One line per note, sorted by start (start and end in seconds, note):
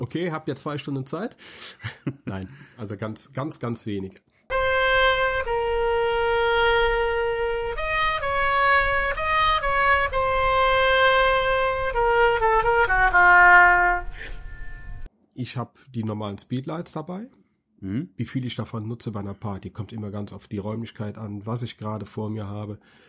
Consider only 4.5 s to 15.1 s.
4.50 5.43 C5
5.46 7.76 A#4
7.76 8.21 D#5
8.21 9.14 C#5
9.16 9.61 D#5
9.61 10.08 C#5
10.11 11.94 C5
11.94 12.40 A#4
12.40 12.63 A4
12.63 12.87 A#4
12.87 13.10 F#4
13.11 14.04 F4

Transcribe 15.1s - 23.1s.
Ich habe die normalen Speedlights dabei. Wie viel ich davon nutze bei einer Party, kommt immer ganz auf die Räumlichkeit an, was ich gerade vor mir habe,